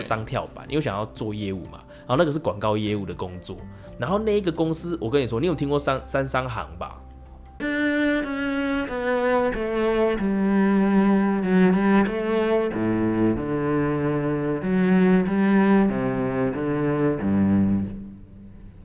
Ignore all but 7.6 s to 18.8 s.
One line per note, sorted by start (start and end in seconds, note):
7.60 8.24 D4
8.24 8.87 C#4
8.88 9.52 B3
9.54 10.18 A3
10.19 11.43 G3
11.43 11.73 F#3
11.73 12.05 G3
12.07 12.70 A3
12.73 13.36 A2
13.36 14.62 D3
14.62 15.25 F#3
15.27 15.89 G3
15.89 16.53 C3
16.54 17.18 D3
17.21 17.84 G2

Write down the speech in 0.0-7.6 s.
当跳板，因为想要做业务嘛，然后那个是广告业务的工作，然后那一个公司，我跟你说，你有听过三三商行吧？